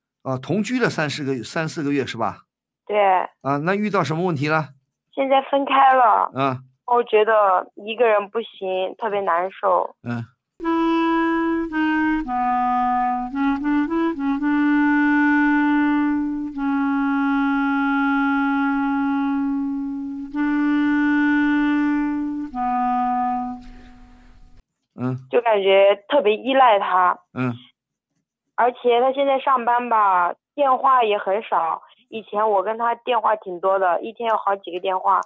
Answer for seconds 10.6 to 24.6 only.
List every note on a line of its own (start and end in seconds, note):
10.60 11.68 E4
11.68 12.22 D#4
12.24 13.31 B3
13.31 13.58 C#4
13.60 13.87 D4
13.87 14.14 E4
14.14 14.38 C#4
14.38 16.53 D4
16.53 20.31 C#4
20.32 22.48 D4
22.51 23.59 B3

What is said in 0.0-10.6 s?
啊，同居了三四个三四个月是吧？对。啊，那遇到什么问题了？现在分开了。啊。我觉得一个人不行，特别难受。嗯，